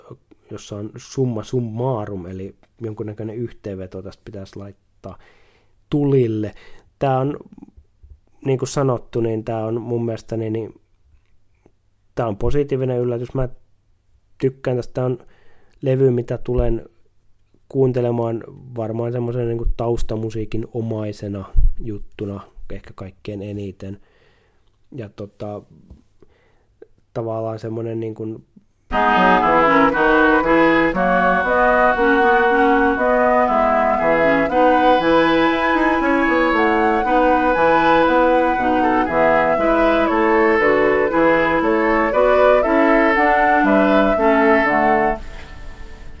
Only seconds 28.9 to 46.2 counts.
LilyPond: <<
  \new Staff \with { instrumentName = "flute" } { \time 4/4 \tempo 4 = 118 gis'4. ais'8 b'2 | cis''4 dis''4 fis''2 | dis''4 e''2 fis''4 | gis''2. fis''4~ |
fis''4 gis''4 fis''2 | e''2 cis''4 b'4~ | b'4 cis''4 d''4 e''4 | fis''4 e''2 fis''4 | }
  \new Staff \with { instrumentName = "oboe" } { \time 4/4 dis'4 e'4 fis'4 gis'4 | fis'1~ | fis'4 e'4 gis'4 b'4~ | b'2 cis''2 |
b'2.~ b'8 a'8 | gis'4 b'4 a'2 | gis'4 a'4 b'4 a'4~ | a'4 b'4 a'2 | }
  \new Staff \with { instrumentName = "clarinet" } { \time 4/4 b4. cis'8 dis'4 e'4 | ais4 b4 cis'8 b8 cis'4 | b2~ b8 cis'8 dis'4 | e'1 |
dis'4 e'2 dis'4 | b4 e'2 fis'4 | e'2 fis'4 e'4 | d'2 cis'4 a4 | }
  \new Staff \with { instrumentName = "bassoon" } { \time 4/4 gis8 fis8 e4 dis4 e4 | fis4 b4 ais2 | b4 gis4 e4 b4 | e4 e'8 dis'8 cis'8 b8 a4 |
b4 e4 b4 b,4 | e4 gis4 a4 d4 | e4 a4 b4 cis'4 | d'4 g4 a4 d4 | }
>>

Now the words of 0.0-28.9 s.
jossa on summa summarum, eli jonkunnäköinen yhteenveto tästä pitäisi laittaa tulille. Tämä on, niin kuin sanottu, niin tämä on mun mielestä niin, niin tämä on positiivinen yllätys. Mä tykkään tästä. Tämä on levy, mitä tulen kuuntelemaan varmaan semmoisen niin taustamusiikin omaisena juttuna ehkä kaikkein eniten. Ja tota, tavallaan semmoinen niin kuin